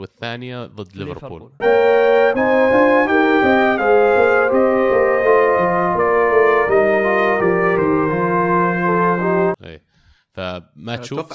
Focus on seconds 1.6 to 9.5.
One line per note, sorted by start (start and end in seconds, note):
1.60 2.33 A#3
1.60 2.32 A#4
1.60 2.34 C#5
1.60 2.33 G5
2.33 2.70 C4
2.33 2.70 D#4
2.33 3.07 C5
2.33 3.07 G#5
2.70 3.04 D4
2.70 3.06 F4
3.04 3.41 D#4
3.04 3.78 G4
3.04 3.42 A#4
3.04 3.77 G5
3.42 3.78 C4
3.42 3.78 D#5
3.77 4.14 G#3
3.77 4.48 G#4
3.77 5.96 C5
3.77 4.50 F5
4.16 4.51 A#3
4.48 4.87 C4
4.48 5.21 G4
4.48 5.98 D#5
4.90 5.22 A#3
5.22 5.57 A3
5.22 6.68 F4
5.57 5.93 F3
5.94 6.30 A#3
5.94 8.85 A#4
5.94 6.70 D5
6.30 6.66 A3
6.67 7.39 G3
6.67 7.03 D#4
6.67 7.41 D#5
7.03 7.38 F4
7.38 7.77 F3
7.38 8.09 G4
7.38 7.77 D5
7.77 8.10 D#3
7.77 9.54 C5
8.09 9.54 F3
8.09 9.18 F4
8.85 9.19 A4
9.19 9.54 D#4
9.19 9.54 G4